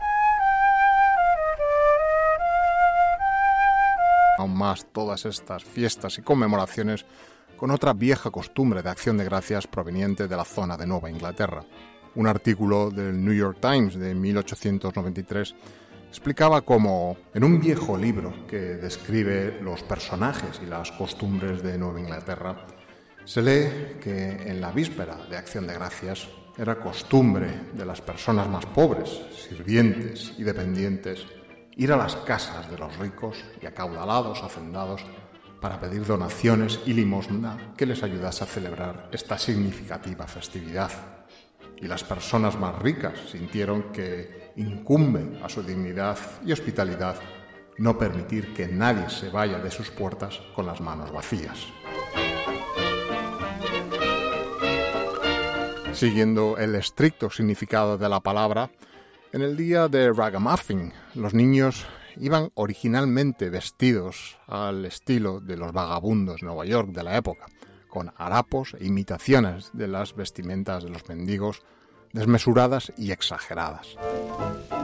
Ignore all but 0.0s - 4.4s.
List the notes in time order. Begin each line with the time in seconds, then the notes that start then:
0.00 G#5
0.39 G5
1.16 F5
1.35 D#5
1.58 D5
1.97 D#5
2.37 F5
3.18 G5
3.97 F5